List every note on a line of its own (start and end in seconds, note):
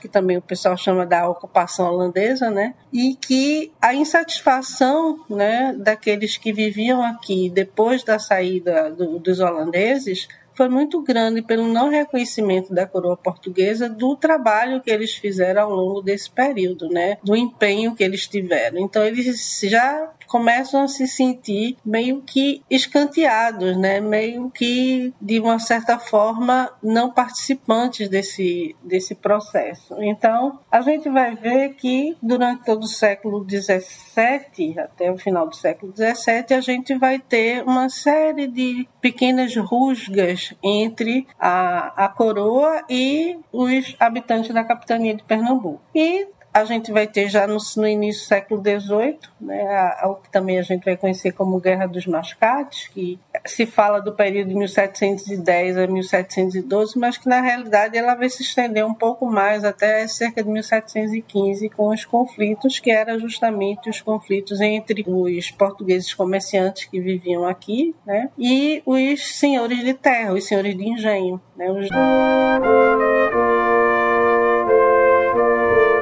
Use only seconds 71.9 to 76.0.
71.90 72.62 C4
71.90 72.61 D#4
71.90 73.29 C5
71.90 72.58 G5
72.63 73.32 A3
72.63 73.30 C4
72.63 72.97 F5
72.99 73.30 D#5
73.30 74.65 A#3
73.30 76.02 F4
73.30 74.66 A#4
73.30 74.66 D5
74.65 75.32 A3
74.65 75.34 C5
74.65 75.35 C5
75.32 75.66 A#3
75.32 76.02 A#4
75.32 76.02 D5
75.70 76.02 A3